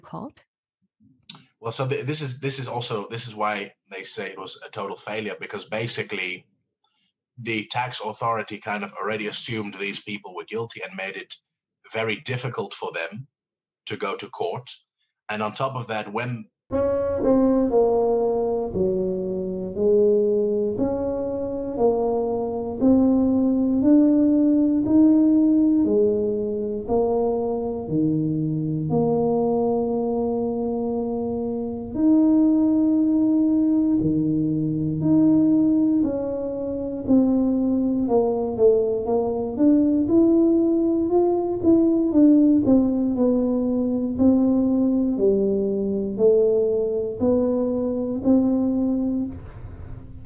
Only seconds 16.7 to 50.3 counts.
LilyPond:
\new Staff \with { instrumentName = "tuba" } { \time 4/4 \tempo 4 = 59 cis'8 c'8 ais4 fis4 gis4 | cis'4 ais4 c'4 d'4 | dis'4 gis4 ais4 dis4 | ais2. dis'4~ |
dis'4 dis4 dis'4 cis'4 | c'4 ais8 a8 ais8 d'8 e'4 | f'8 e'8 d'8 c'8 b4 c'4 | g4 a4 b4 c'4 | }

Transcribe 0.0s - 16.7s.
court. Well, so th this is this is also this is why they say it was a total failure because basically the tax authority kind of already assumed these people were guilty and made it very difficult for them to go to court. And on top of that, when